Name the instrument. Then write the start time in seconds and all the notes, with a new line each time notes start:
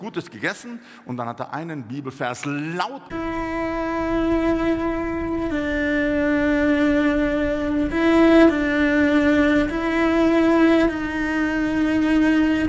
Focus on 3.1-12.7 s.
cello
3.11 E4
5.50 D4
7.90 E4
8.49 D4
9.69 E4
10.88 D#4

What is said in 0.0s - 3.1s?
Gutes gegessen und dann hat er einen Bibelvers laut